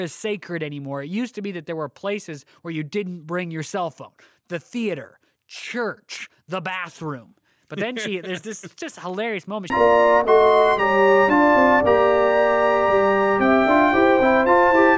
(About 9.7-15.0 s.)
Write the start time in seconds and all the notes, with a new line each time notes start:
9.70 F4 D5 A#5
9.76 A#3
10.25 A3 F#4 D#5 C6
10.77 G3 G4 C#5 A#5
11.27 D4 F4 D5 A5
11.55 C4
11.83 A#3 G4 A#5
12.88 G3
13.39 C4 E5 G5
13.66 D4 F4
13.92 E4 G4 C5
14.20 C4 E4
14.45 F4 A5
14.71 E4 G4